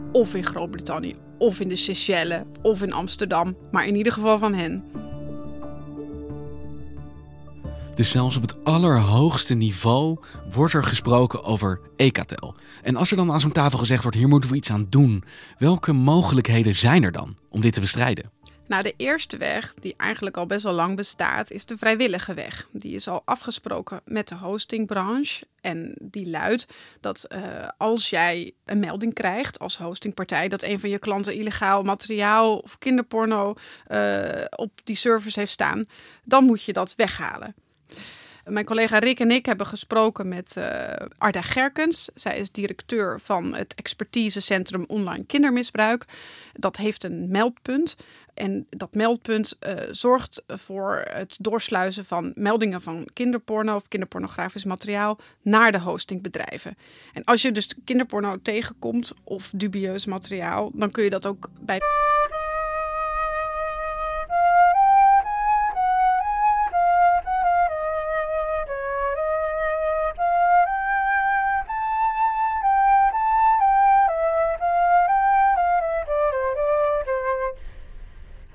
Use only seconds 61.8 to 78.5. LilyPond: \new Staff \with { instrumentName = "flute" } { \time 4/4 \tempo 4 = 122 d''4 dis''2.~ | dis''4 f''4 g''4 gis''4 | fis''4 gis''4 f''4 fis''8 f''8 | dis''2 cis''4 dis''4~ |
dis''4 f''4 g''2 | a''2 g''4 a''4 | g''4 e''4 f''4 g''4 | f''8 e''8 d''8 c''8 d''4 c''4 | }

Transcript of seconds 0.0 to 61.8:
of in Groot-Brittannië of in de Seychelles of in Amsterdam, maar in ieder geval van hen. Dus zelfs op het allerhoogste niveau wordt er gesproken over Ecatel. En als er dan aan zo'n tafel gezegd wordt: hier moeten we iets aan doen, welke mogelijkheden zijn er dan om dit te bestrijden? Nou, de eerste weg, die eigenlijk al best wel lang bestaat, is de vrijwillige weg. Die is al afgesproken met de hostingbranche. En die luidt dat uh, als jij een melding krijgt als hostingpartij dat een van je klanten illegaal materiaal of kinderporno uh, op die service heeft staan, dan moet je dat weghalen. Mijn collega Rick en ik hebben gesproken met uh, Arda Gerkens. Zij is directeur van het expertisecentrum online kindermisbruik. Dat heeft een meldpunt. En dat meldpunt uh, zorgt voor het doorsluizen van meldingen van kinderporno of kinderpornografisch materiaal naar de hostingbedrijven. En als je dus kinderporno tegenkomt of dubieus materiaal, dan kun je dat ook bij